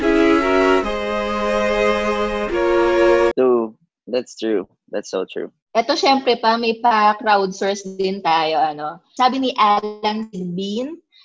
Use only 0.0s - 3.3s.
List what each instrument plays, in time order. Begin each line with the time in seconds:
0.00 cello C#4, viola E4, violin G#4 E5
0.41 viola F#4, violin A#4
0.82 cello G#3, viola G#4, violin C5 D#5
2.49 cello A#3, viola F4, violin A#4 C#5